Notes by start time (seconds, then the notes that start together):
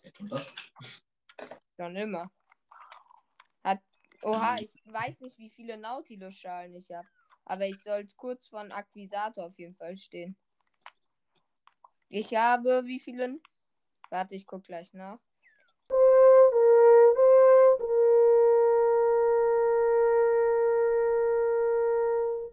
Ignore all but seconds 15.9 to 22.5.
15.90 C5
16.52 A#4
17.15 C5
17.79 A#4